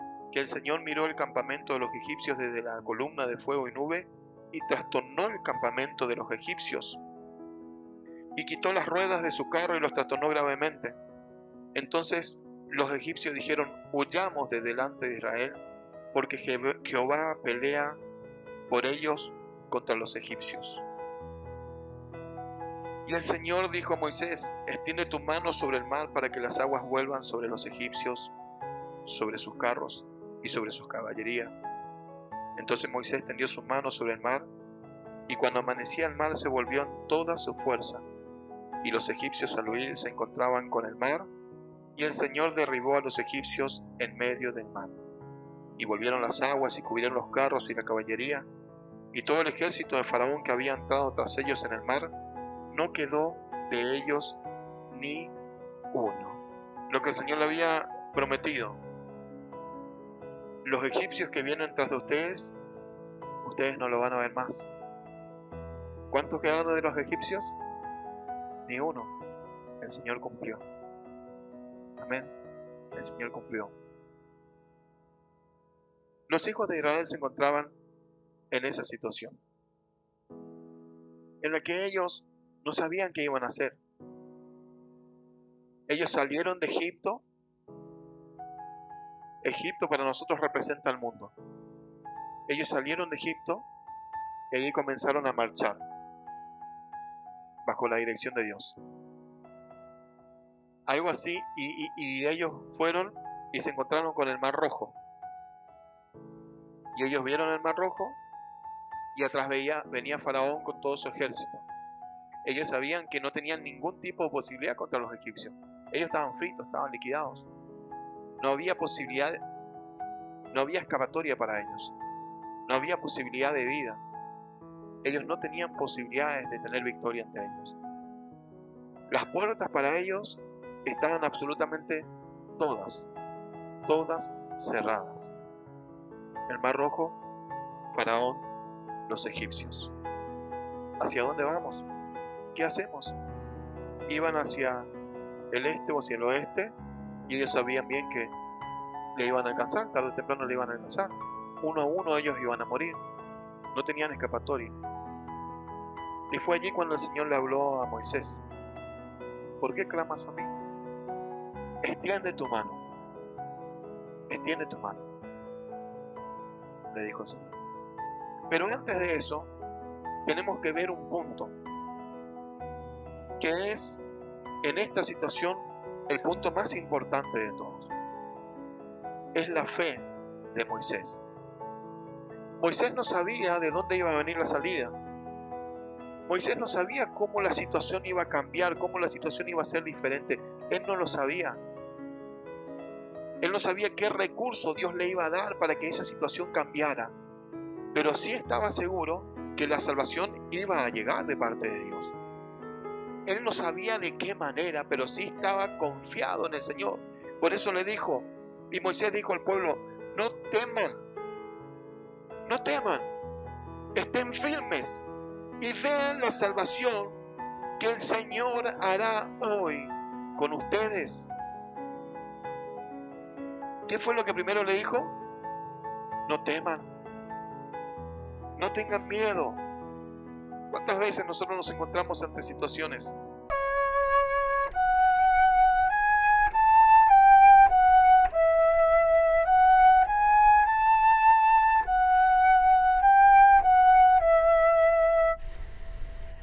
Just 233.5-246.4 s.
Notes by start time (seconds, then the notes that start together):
233.50 C#5
234.73 F#5
235.89 G#5
236.52 A5
237.09 G5
237.68 F#5
238.32 E5
239.45 F#5
240.06 G#5
240.65 A5
241.85 F#5
243.02 G5
243.61 F#5
244.19 E5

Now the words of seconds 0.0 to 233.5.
que el Señor miró el campamento de los egipcios desde la columna de fuego y nube, y trastornó el campamento de los egipcios, y quitó las ruedas de su carro y los trastornó gravemente. Entonces los egipcios dijeron, huyamos de delante de Israel, porque Jehová pelea por ellos contra los egipcios. Y el Señor dijo a Moisés, extiende tu mano sobre el mar para que las aguas vuelvan sobre los egipcios, sobre sus carros y sobre sus caballerías. Entonces Moisés tendió su mano sobre el mar, y cuando amanecía el mar se volvió en toda su fuerza, y los egipcios al huir se encontraban con el mar, y el Señor derribó a los egipcios en medio del mar. Y volvieron las aguas y cubrieron los carros y la caballería, y todo el ejército de Faraón que había entrado tras ellos en el mar, no quedó de ellos ni uno. Lo que el Señor le había prometido. Los egipcios que vienen tras de ustedes, ustedes no lo van a ver más. ¿Cuántos quedaron de los egipcios? Ni uno. El Señor cumplió. Amén. El Señor cumplió. Los hijos de Israel se encontraban en esa situación, en la que ellos no sabían qué iban a hacer. Ellos salieron de Egipto. Egipto para nosotros representa el mundo. Ellos salieron de Egipto y allí comenzaron a marchar bajo la dirección de Dios. Algo así, y, ellos fueron y se encontraron con el Mar Rojo. Y ellos vieron el Mar Rojo y atrás venía Faraón con todo su ejército. Ellos sabían que no tenían ningún tipo de posibilidad contra los egipcios. Ellos estaban fritos, estaban liquidados. No había posibilidad, no había escapatoria para ellos. No había posibilidad de vida. Ellos no tenían posibilidades de tener victoria ante ellos. Las puertas para ellos estaban absolutamente todas, todas cerradas. El Mar Rojo, Faraón, los egipcios. ¿Hacia dónde vamos? ¿Qué hacemos? Iban hacia el este o hacia el oeste y ellos sabían bien que le iban a alcanzar, tarde o temprano le iban a alcanzar. Uno a uno ellos iban a morir. No tenían escapatoria. Y fue allí cuando el Señor le habló a Moisés. ¿Por qué clamas a mí? Extiende tu mano. Extiende tu mano. Le dijo el Señor. Pero antes de eso, tenemos que ver un punto. Que es, en esta situación, el punto más importante de todos. Es la fe de Moisés. Moisés no sabía de dónde iba a venir la salida. Moisés no sabía cómo la situación iba a cambiar, cómo la situación iba a ser diferente. Él no lo sabía. Él no sabía qué recurso Dios le iba a dar para que esa situación cambiara. Pero sí estaba seguro que la salvación iba a llegar de parte de Dios. Él no sabía de qué manera, pero sí estaba confiado en el Señor. Por eso le dijo, y Moisés dijo al pueblo, no teman, no teman, estén firmes y vean la salvación que el Señor hará hoy con ustedes. ¿Qué fue lo que primero le dijo? No teman, no tengan miedo. ¿Cuántas veces nosotros nos encontramos ante situaciones